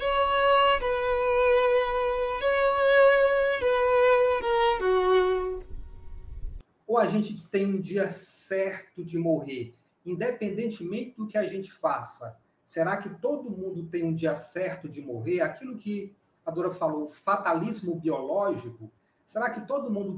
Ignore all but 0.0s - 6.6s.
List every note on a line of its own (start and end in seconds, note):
0.00 0.80 C#5
0.80 2.40 B4
2.40 3.60 C#5
3.60 4.40 B4
4.40 4.80 A#4
4.80 5.60 F#4